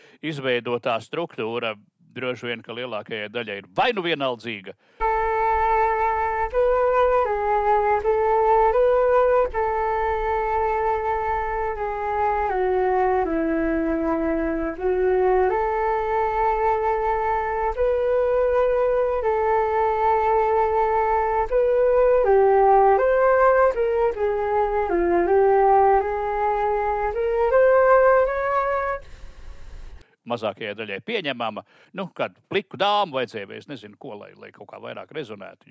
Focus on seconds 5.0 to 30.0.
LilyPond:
\new Staff \with { instrumentName = "flute" } { \time 4/4 \tempo 4 = 80 a'2 b'4 gis'4 | a'4 b'4 a'2~ | a'4 gis'4 fis'4 e'4~ | e'4 fis'4 a'2~ |
a'4 b'2 a'4~ | a'2 b'4 g'4 | c''4 ais'8 gis'4 f'8 g'4 | gis'4. ais'8 c''4 cis''4 | }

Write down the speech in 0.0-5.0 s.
izveidotā struktūra. Droši vien, ka lielākajai daļai ir vai nu vienaldzīga,